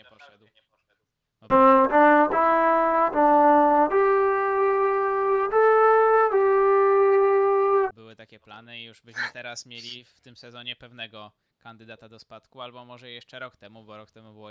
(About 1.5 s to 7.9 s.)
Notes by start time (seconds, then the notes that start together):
1.50 C4
1.90 D4
2.31 E4
3.12 D4
3.90 G4
5.51 A4
6.31 G4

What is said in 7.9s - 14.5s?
były takie plany i już byśmy teraz mieli w tym sezonie pewnego kandydata do spadku, albo może jeszcze rok temu, bo rok temu było